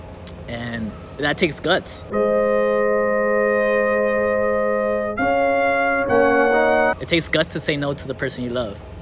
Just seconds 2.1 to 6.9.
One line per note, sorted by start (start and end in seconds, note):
2.10 5.18 G#3
2.10 6.07 G#4
2.10 5.19 C5
2.10 5.16 D#5
5.16 6.07 C#4
5.16 6.93 C#5
5.16 6.04 F5
6.07 6.93 A#3
6.07 6.51 C#4
6.07 6.93 F#5
6.52 6.93 D#4